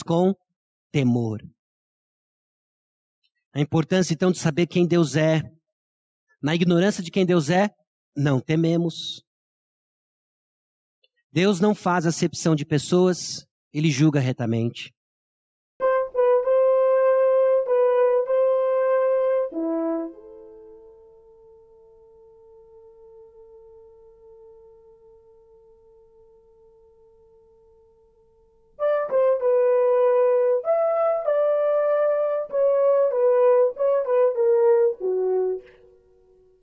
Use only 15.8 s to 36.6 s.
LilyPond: \new Staff \with { instrumentName = "horn" } { \time 4/4 \tempo 4 = 97 c''8 b'8 c''2 b'4 | c''2 e'4 a'4~ | a'1~ | a'1~ |
a'1~ | a'4 d''8 c''8 b'2 | e''4 d''2 cis''4 | b'4 cis''8 b'8 ais'4 fis'4 | }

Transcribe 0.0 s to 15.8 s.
com temor. A importância então de saber quem Deus é. Na ignorância de quem Deus é, não tememos. Deus não faz acepção de pessoas, ele julga retamente.